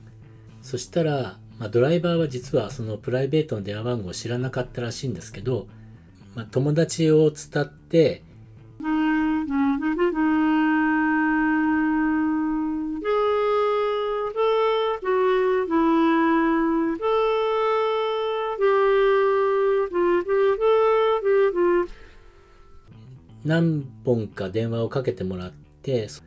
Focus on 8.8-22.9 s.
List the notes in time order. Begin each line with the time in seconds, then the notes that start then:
8.80 D#4
9.45 C#4
9.78 D#4
9.95 F4
10.11 D#4
13.02 G#4
14.33 A4
15.02 F#4
15.67 E4
16.98 A4
18.58 G4
19.90 F4
20.25 G4
20.57 A4
21.22 G4
21.52 F4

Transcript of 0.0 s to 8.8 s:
そしたら、まあ、ドライバーは実はそのプライベートの電話番号を知らなかったらしいんですけど、まあ、友達を伝って